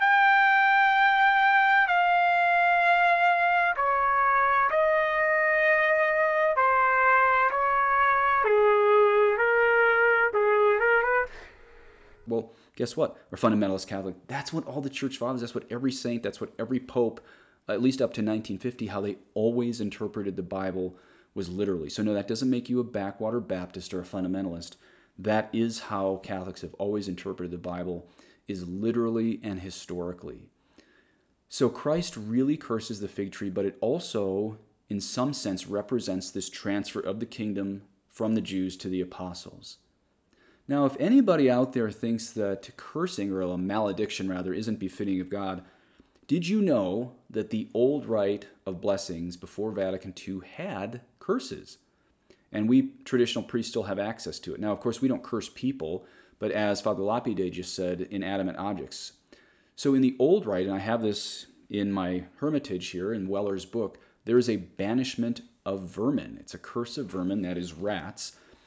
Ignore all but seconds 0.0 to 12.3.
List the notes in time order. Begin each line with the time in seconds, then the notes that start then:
0.00 G5
1.87 F5
3.76 C#5
4.70 D#5
6.56 C5
7.50 C#5
8.44 G#4
9.37 A#4
10.33 G#4
10.79 A#4
11.02 B4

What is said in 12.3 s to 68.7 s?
Well, guess what? Or fundamentalist Catholic. That's what all the church fathers, that's what every saint, that's what every pope at least up to 1950, how they always interpreted the Bible was literally. So, no, that doesn't make you a backwater Baptist or a fundamentalist. That is how Catholics have always interpreted the Bible, is literally and historically. So Christ really curses the fig tree, but it also, in some sense, represents this transfer of the kingdom from the Jews to the apostles. Now, if anybody out there thinks that cursing, or a malediction rather, isn't befitting of God, did you know that the old rite of blessings before Vatican II had curses? And we traditional priests still have access to it. Now, of course, we don't curse people, but as Father Lapide just said, inanimate objects. So in the old rite, and I have this in my hermitage here in Weller's book, there is a banishment of vermin. It's a curse of vermin, that is rats.